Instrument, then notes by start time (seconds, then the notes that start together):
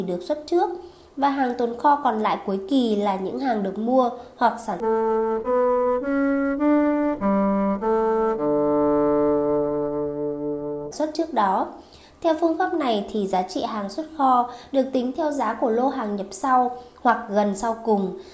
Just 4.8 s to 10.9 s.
bassoon
4.80 A3
5.43 B3
6.00 C#4
6.57 D4
7.20 G3
7.80 A3
8.36 D3